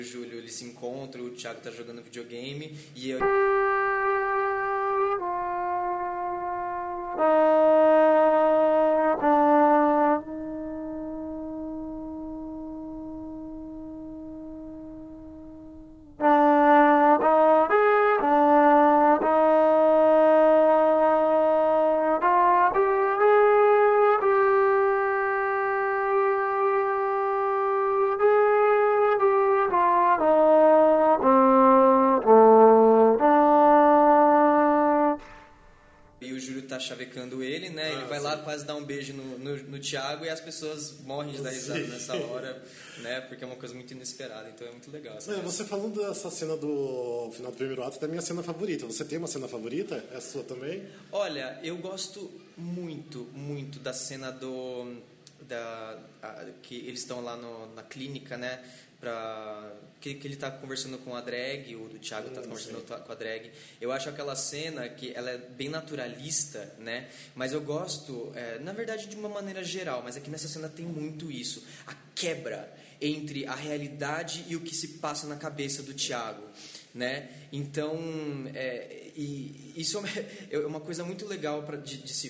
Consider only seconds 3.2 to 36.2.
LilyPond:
\new Staff \with { instrumentName = "trombone" } { \time 4/4 \tempo 4 = 60 g'2 f'2 | dis'2 d'4 dis'4~ | dis'1~ | dis'4 d'4 dis'8 gis'8 d'4 |
dis'2. f'8 g'8 | gis'4 g'2.~ | g'4 gis'4 g'8 f'8 dis'4 | c'4 a4 d'2 | }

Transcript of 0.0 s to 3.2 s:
Júlio eles se encontram, o Thiago tá jogando videogame e, eu,